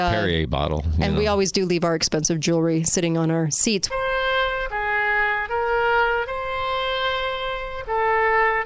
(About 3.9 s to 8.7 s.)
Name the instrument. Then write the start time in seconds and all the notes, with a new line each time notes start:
oboe
3.90 C5
4.70 G#4
5.49 A#4
6.26 C5
7.87 A4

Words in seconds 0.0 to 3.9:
uh, Perrier bottle. you and we always do leave our expensive jewelry sitting on our seats